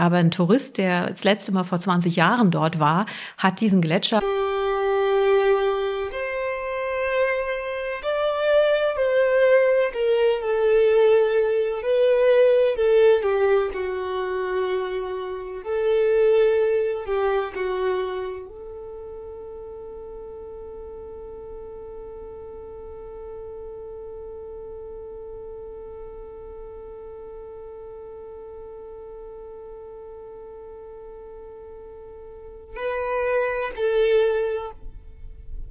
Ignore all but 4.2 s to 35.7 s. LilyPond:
\new Staff \with { instrumentName = "violin" } { \time 4/4 \tempo 4 = 63 g'2 c''2 | d''4 c''4 ais'8 a'4. | b'4 a'8 g'8 fis'2 | a'4. g'8 fis'4 a'4~ |
a'1~ | a'1~ | a'1~ | a'2 b'4 a'4 | }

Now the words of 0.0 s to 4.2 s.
Aber ein Tourist, der das letzte Mal vor 20 Jahren dort war, hat diesen Gletscher